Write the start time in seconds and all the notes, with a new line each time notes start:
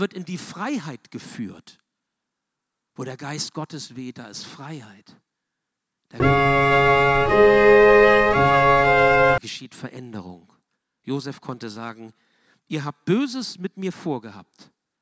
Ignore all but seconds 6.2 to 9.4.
6.20 C#3 G#4 C#5 F5
7.28 G#3 C5 D#5
8.31 C#3 C#5 F5
8.85 C5